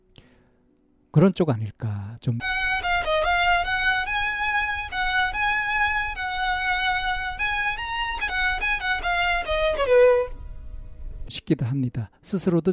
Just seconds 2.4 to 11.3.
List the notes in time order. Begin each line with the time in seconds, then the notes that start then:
2.40 F#5
2.83 F5
3.04 D#5
3.24 F5
3.64 F#5
4.06 G#5
4.91 F#5
5.33 G#5
6.15 F#5
7.38 G#5
7.77 A#5
8.20 G#5
8.29 F#5
8.60 G#5
8.80 F#5
9.02 F5
9.45 D#5
9.77 C#5
9.86 B4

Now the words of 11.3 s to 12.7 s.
싶기도 합니다. 스스로도